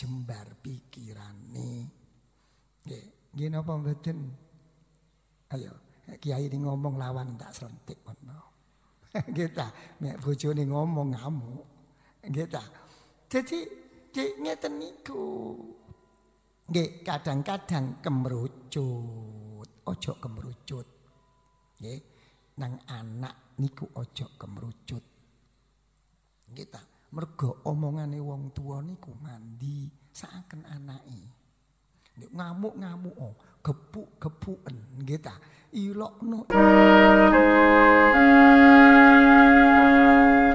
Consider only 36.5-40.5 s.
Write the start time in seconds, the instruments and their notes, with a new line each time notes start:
36.50 bassoon G3, clarinet D#4, oboe A#4, flute D#5
37.31 bassoon G#3, oboe G#4, flute C5
38.11 bassoon C#4, clarinet C#4, flute F5
39.75 bassoon C#3